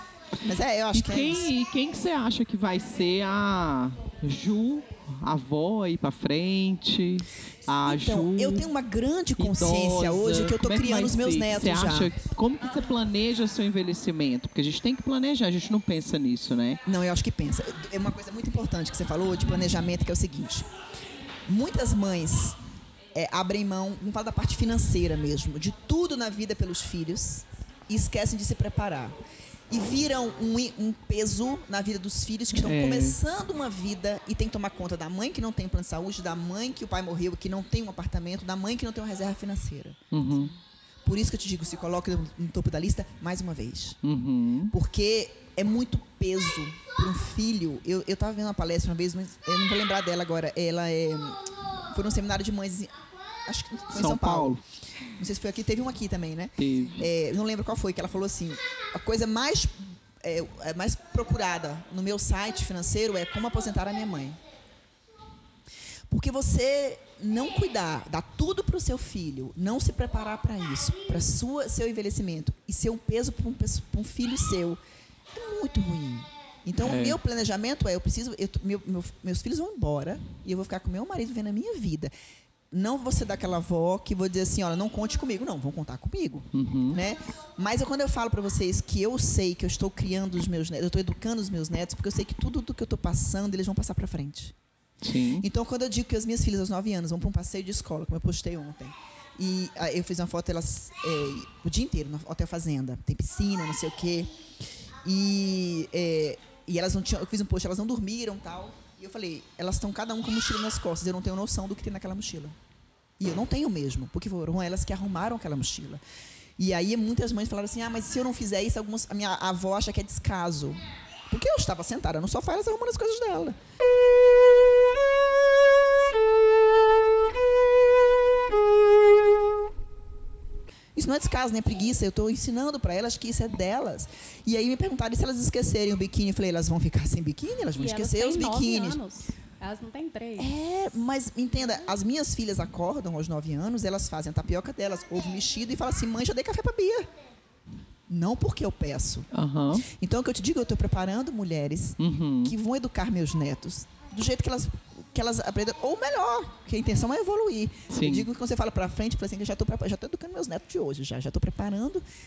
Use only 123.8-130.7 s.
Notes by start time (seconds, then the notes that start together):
123.80 B4
124.94 C#5
126.12 A4
127.34 B4
128.50 G#4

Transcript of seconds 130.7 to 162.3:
Isso não é descaso, nem é preguiça. Eu estou ensinando para elas que isso é delas. E aí me perguntaram e se elas esquecerem o biquíni. Eu falei, elas vão ficar sem biquíni? Elas vão E elas esquecer os biquínis. anos. Elas não têm três. É, mas entenda, as minhas filhas acordam aos 9 anos, elas fazem a tapioca delas, ovo mexido, e falam assim: mãe, já dei café pra Bia. Não porque eu peço. Aham. Então, o que eu te digo, eu estou preparando mulheres Uhum. que vão educar meus netos do jeito que elas, que elas aprendem, ou melhor, que a intenção é evoluir. Sim. Eu digo que quando você fala para frente, eu falo assim, que eu já estou já tô educando meus netos de hoje, já já estou preparando